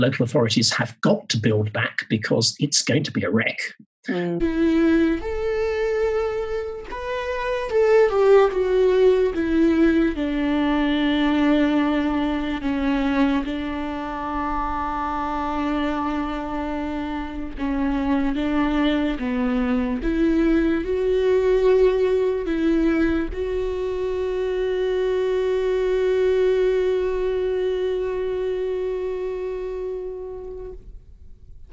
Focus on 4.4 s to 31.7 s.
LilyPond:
\new Staff \with { instrumentName = "viola" } { \time 4/4 \tempo 4 = 73 e'4 a'2 b'4 | a'8 g'8 fis'4 e'4 d'4~ | d'2 cis'4 d'4~ | d'1 |
cis'4 d'4 b4 e'4 | fis'2 e'4 fis'4~ | fis'1~ | fis'1 | }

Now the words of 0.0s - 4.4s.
local authorities have got to build back because it's going to be a wreck mm.